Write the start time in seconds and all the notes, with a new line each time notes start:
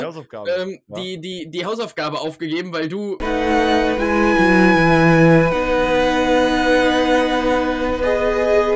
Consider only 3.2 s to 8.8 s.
3.20 A3 D#4 B4 F#5
3.97 G#3 E4 G#5
4.38 F#3
4.75 E3
5.51 B3 D#4 F#5
8.02 G#4 D#5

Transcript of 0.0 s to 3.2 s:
Hausaufgabe. ähm, ja. die, die, die Hausaufgabe aufgegeben, weil du